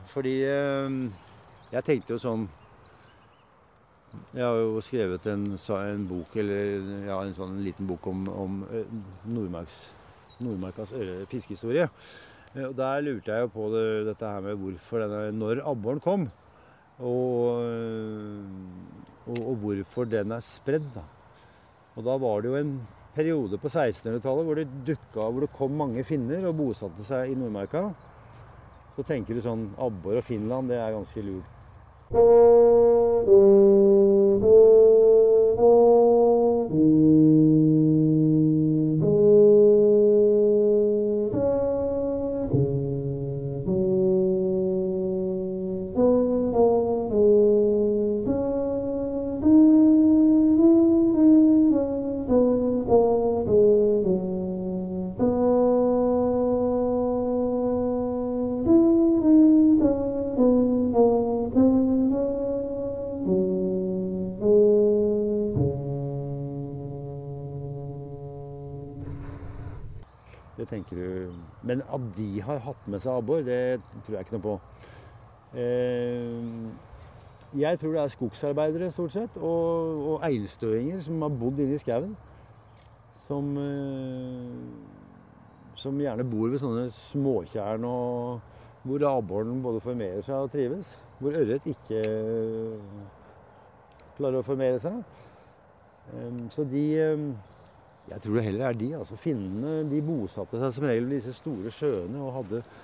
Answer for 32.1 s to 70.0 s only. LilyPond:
\new Staff \with { instrumentName = "tuba" } { \time 4/4 \tempo 4 = 52 ais4 g4 a4 ais4 | dis2 gis2 | cis'4 cis4 fis2 | b8 ais8 gis4 cis'4 dis'4 |
e'8 dis'8 cis'8 b8 ais8 gis8 fis4 | b2. e'8 dis'8 | cis'8 b8 ais8 c'8 cis'4 fis4 | gis4 cis2. | }